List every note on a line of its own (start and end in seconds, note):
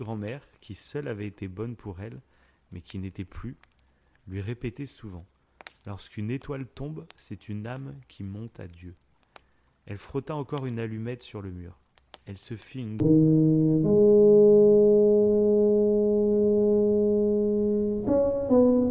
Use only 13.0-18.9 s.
13.00 13.83 D#3
13.83 18.06 G#3
18.07 18.49 C#4
18.49 18.90 B3